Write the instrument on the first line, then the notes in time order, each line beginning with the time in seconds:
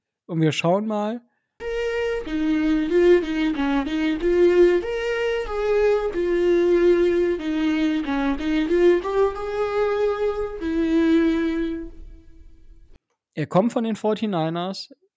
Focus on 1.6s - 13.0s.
viola
1.60 A#4
2.25 D#4
2.90 F4
3.22 D#4
3.55 C#4
3.86 D#4
4.21 F4
4.82 A#4
5.46 G#4
6.14 F4
7.39 D#4
8.04 C#4
8.39 D#4
8.68 F4
9.03 G4
9.34 G#4
10.60 E4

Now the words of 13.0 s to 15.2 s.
Er kommt von den 49ers.